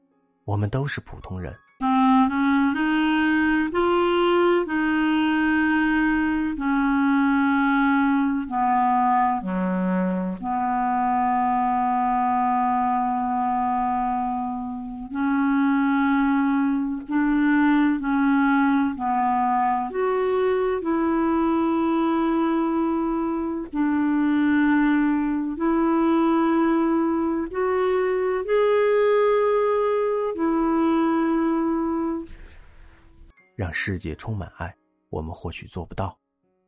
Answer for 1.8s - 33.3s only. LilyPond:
\new Staff \with { instrumentName = "clarinet" } { \time 4/4 \tempo 4 = 63 c'8 cis'8 dis'4 f'4 dis'4~ | dis'4 cis'2 b4 | fis4 b2.~ | b2 cis'2 |
d'4 cis'4 b4 fis'4 | e'2. d'4~ | d'4 e'2 fis'4 | gis'2 e'2 | }